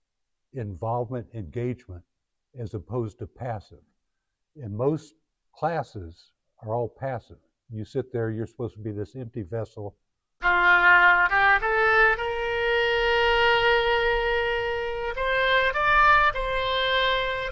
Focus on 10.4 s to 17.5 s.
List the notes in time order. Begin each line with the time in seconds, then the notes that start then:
10.42 F4
11.29 G4
11.61 A4
12.17 A#4
15.16 C5
15.73 D5
16.34 C5